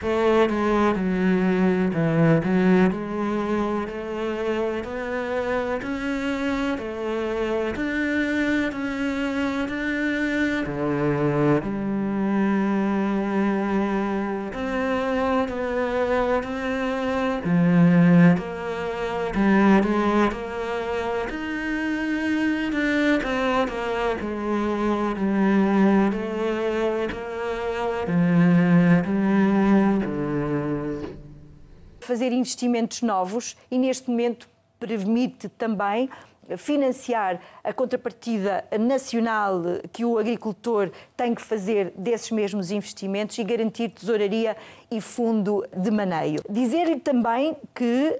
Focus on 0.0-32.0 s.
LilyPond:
\new Staff \with { instrumentName = "cello" } { \time 4/4 \tempo 4 = 62 a8 gis8 fis4 e8 fis8 gis4 | a4 b4 cis'4 a4 | d'4 cis'4 d'4 d4 | g2. c'4 |
b4 c'4 f4 ais4 | g8 gis8 ais4 dis'4. d'8 | c'8 ais8 gis4 g4 a4 | ais4 f4 g4 d4 | }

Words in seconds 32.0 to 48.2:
fazer investimentos novos e neste momento permite também financiar a contrapartida nacional que o agricultor tem que fazer desses mesmos investimentos e garantir tesouraria e fundo de maneio. Dizer-lhe também que,